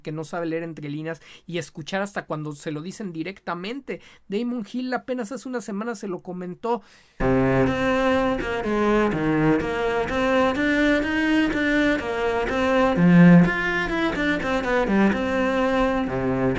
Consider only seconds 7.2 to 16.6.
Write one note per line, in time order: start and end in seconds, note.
7.20 7.66 C3
7.66 8.38 C4
8.40 8.64 A#3
8.64 9.12 G#3
9.12 9.60 D#3
9.60 10.08 A#3
10.09 10.55 C4
10.55 11.02 D4
11.02 11.50 D#4
11.53 11.99 D4
11.99 12.47 A#3
12.49 12.96 C4
12.96 13.44 F3
13.45 13.89 F4
13.89 14.13 E4
14.15 14.39 D4
14.42 14.64 C4
14.64 14.87 B3
14.87 15.11 G3
15.12 16.07 C4
16.07 16.55 C3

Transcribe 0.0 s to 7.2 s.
que no sabe leer entre líneas y escuchar hasta cuando se lo dicen directamente. Damon Hill apenas hace una semana se lo comentó.